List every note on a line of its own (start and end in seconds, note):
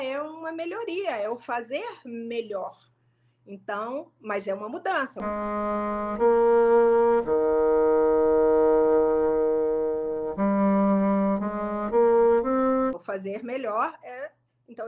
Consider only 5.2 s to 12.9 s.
5.20 6.18 G#3
6.18 7.22 A#3
7.25 10.35 D#3
10.36 11.39 G3
11.39 11.91 G#3
11.91 12.42 A#3
12.42 12.93 C4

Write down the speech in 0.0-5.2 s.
é uma melhoria, é o fazer melhor. Então, mas é uma mudança,